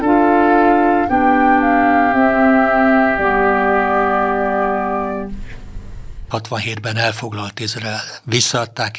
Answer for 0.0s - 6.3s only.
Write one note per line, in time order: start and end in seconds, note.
0.00 1.05 D4
0.00 1.08 F4
0.00 1.06 A4
0.00 1.08 F5
1.08 2.12 B3
1.08 2.13 D4
1.08 5.31 G4
1.08 1.61 G5
1.61 2.13 F5
2.12 3.18 C4
2.12 3.19 C4
2.12 3.17 E5
3.17 5.29 G3
3.17 5.29 B3
3.17 5.28 D5